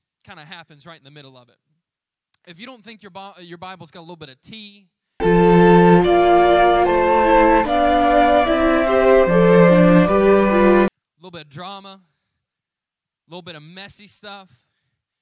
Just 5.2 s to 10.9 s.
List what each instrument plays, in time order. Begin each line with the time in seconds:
5.20 cello F3, viola F4, violin A4, flute A5
6.03 cello A#3, violin D5, flute F5
6.84 cello A3, violin C5, flute A5
7.24 viola E4
7.64 cello B3, viola D4, violin D5, flute F5
8.45 cello C4, viola E4, flute E5
8.86 viola G4, violin C5
9.26 cello F3, viola A4, flute D5
9.70 viola D4
10.07 cello G3, viola G4, violin B4
10.51 viola F4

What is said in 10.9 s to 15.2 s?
a little bit of drama, a little bit of messy stuff,